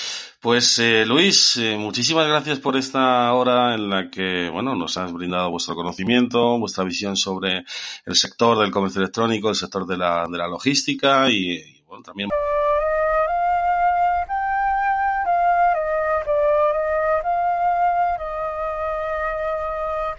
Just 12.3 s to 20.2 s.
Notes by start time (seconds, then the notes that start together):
12.30 D5
12.79 D#5
13.27 F5
14.27 G5
15.25 F5
15.74 D#5
16.26 D5
16.72 D#5
17.23 F5
18.17 D#5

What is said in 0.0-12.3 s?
Pues eh, Luis, eh, muchísimas gracias por esta hora en la que bueno nos has brindado vuestro conocimiento, vuestra visión sobre el sector del comercio electrónico, el sector de la, de la logística y, bueno también